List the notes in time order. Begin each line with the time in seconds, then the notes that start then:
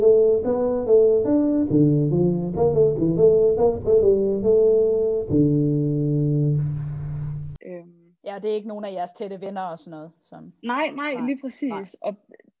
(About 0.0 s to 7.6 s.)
0.00 A3
0.44 B3
0.86 A3
1.24 D4
1.70 D3
2.10 F3
2.56 A#3
2.74 A3
2.98 E3
3.16 A3
3.57 A#3
3.85 A3
4.01 G3
4.43 A3
5.30 D3